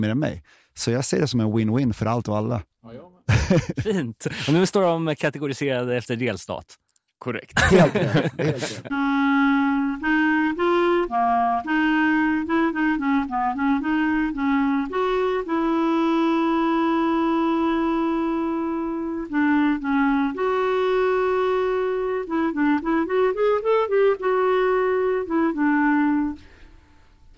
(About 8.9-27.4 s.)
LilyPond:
\new Staff \with { instrumentName = "clarinet" } { \time 4/4 \tempo 4 = 110 cis'2 dis'4 f'4 | ais4 dis'4. e'8 dis'8 cis'8 | b8 cis'8 dis'4 cis'4 fis'4 | e'1~ |
e'2. d'4 | cis'4 fis'2.~ | fis'8 e'8 d'8 e'8 fis'8 gis'8 a'8 g'8 | fis'2 e'8 d'4. | }